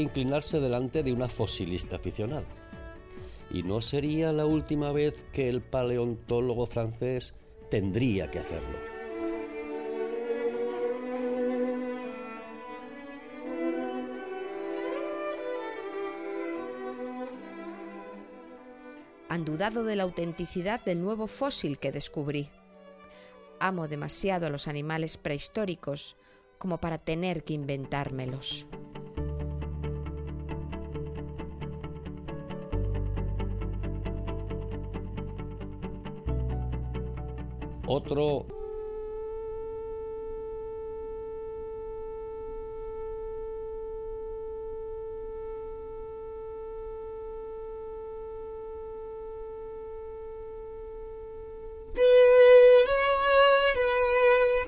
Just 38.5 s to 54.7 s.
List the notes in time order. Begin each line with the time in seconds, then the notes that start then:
38.50 A4
51.97 B4
52.86 C#5
53.74 B4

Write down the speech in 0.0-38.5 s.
inclinarse delante de una fosilista aficionada. Y no sería la última vez que el paleontólogo francés tendría que hacerlo. Han dudado de la autenticidad del nuevo fósil que descubrí. Amo demasiado a los animales prehistóricos como para tener que inventármelos. Otro